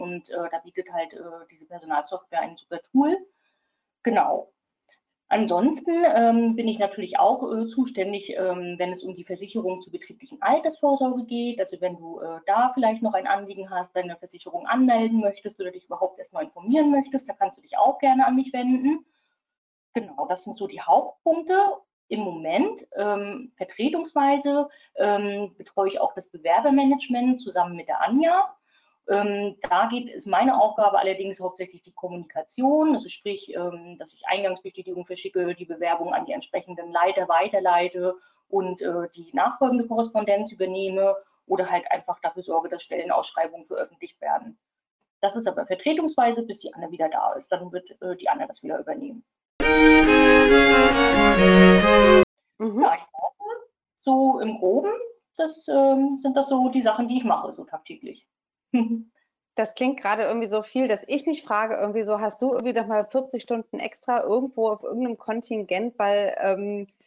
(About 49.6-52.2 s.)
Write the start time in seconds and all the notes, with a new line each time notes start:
49.60 D#4 A#4 G5
50.05 C4 G#4 G#5
50.48 C#4 F5
50.70 C4
50.91 A#3 C#5 F#5
51.14 G#3 F5
51.36 F#3 A#4 D#5
51.80 G#3 G#4 C5
52.03 F#4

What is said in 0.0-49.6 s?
Und äh, da bietet halt äh, diese Personalsoftware ein super Tool. Genau. Ansonsten ähm, bin ich natürlich auch äh, zuständig, ähm, wenn es um die Versicherung zur betrieblichen Altersvorsorge geht. Also wenn du äh, da vielleicht noch ein Anliegen hast, deine Versicherung anmelden möchtest oder dich überhaupt erstmal informieren möchtest, da kannst du dich auch gerne an mich wenden. Genau, das sind so die Hauptpunkte. Im Moment ähm, vertretungsweise ähm, betreue ich auch das Bewerbermanagement zusammen mit der Anja. Ähm, da geht es meine Aufgabe allerdings hauptsächlich die Kommunikation, also sprich, ähm, dass ich Eingangsbestätigung verschicke, die Bewerbung an die entsprechenden Leiter weiterleite und äh, die nachfolgende Korrespondenz übernehme oder halt einfach dafür sorge, dass Stellenausschreibungen veröffentlicht werden. Das ist aber vertretungsweise, bis die Anne wieder da ist. Dann wird äh, die Anne das wieder übernehmen.